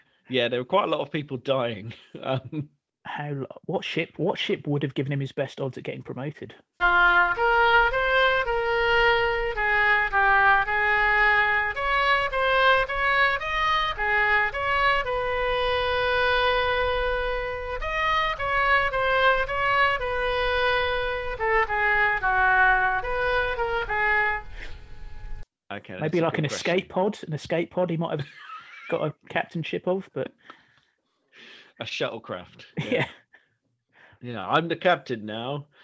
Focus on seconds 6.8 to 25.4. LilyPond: \new Staff \with { instrumentName = "oboe" } { \time 4/4 \tempo 4 = 109 f'4 ais'4 c''4 ais'4~ | ais'4 gis'4 g'4 gis'4~ | gis'4 cis''4 c''4 cis''4 | dis''4 gis'4 cis''4 b'4~ |
b'1 | dis''4 cis''4 c''4 cis''4 | b'2~ b'8 a'8 gis'4 | fis'4. b'4 ais'8 gis'4 | }